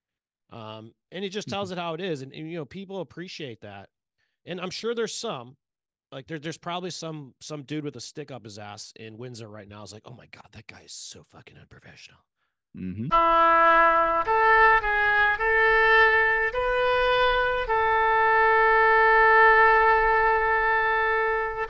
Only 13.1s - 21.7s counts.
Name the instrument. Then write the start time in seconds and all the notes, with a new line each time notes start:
oboe
13.11 E4
14.26 A4
14.81 G#4
15.38 A4
16.53 B4
17.67 A4